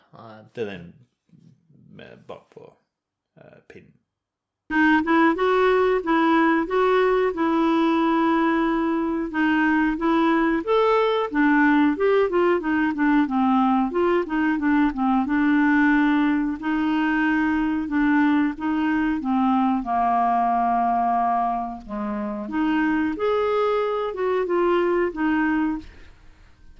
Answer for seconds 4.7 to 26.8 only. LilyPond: \new Staff \with { instrumentName = "clarinet" } { \time 4/4 \tempo 4 = 91 dis'8 e'8 fis'4 e'4 fis'4 | e'2. dis'4 | e'4 a'4 d'4 g'8 f'8 | dis'8 d'8 c'4 f'8 dis'8 d'8 c'8 |
d'2 dis'2 | d'4 dis'4 c'4 ais4~ | ais2 gis4 dis'4 | gis'4. fis'8 f'4 dis'4 | }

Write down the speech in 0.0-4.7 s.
Nei, Det er den med bakpå eh, pinnen.